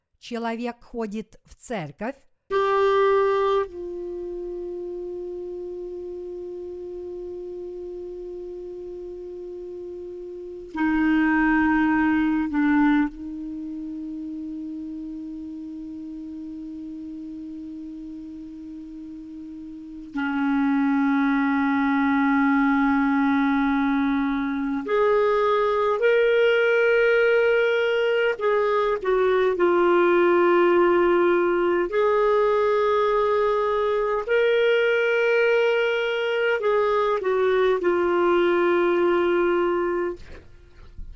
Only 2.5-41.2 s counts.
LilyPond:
\new Staff \with { instrumentName = "clarinet" } { \time 4/4 \tempo 4 = 51 g'4 f'2.~ | f'2. dis'4~ | dis'8 d'8 dis'2.~ | dis'2. cis'4~ |
cis'2. gis'4 | ais'2 gis'8 fis'8 f'4~ | f'4 gis'2 ais'4~ | ais'4 gis'8 fis'8 f'2 | }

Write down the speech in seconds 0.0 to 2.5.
человек ходит в церковь,